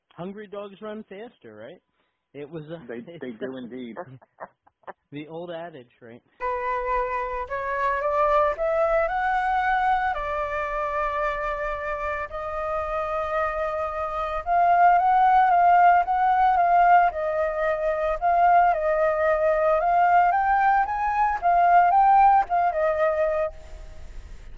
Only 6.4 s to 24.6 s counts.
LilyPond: \new Staff \with { instrumentName = "flute" } { \time 4/4 \tempo 4 = 112 b'2 cis''4 d''4 | e''4 fis''2 d''4~ | d''2. dis''4~ | dis''2. f''4 |
fis''4 f''4 fis''4 f''4 | dis''2 f''4 dis''4~ | dis''4 f''4 g''4 gis''4 | f''4 g''4 f''8 dis''4. | }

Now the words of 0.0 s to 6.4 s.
Hungry dogs run faster, right? It was a, They they do indeed. the old adage, right?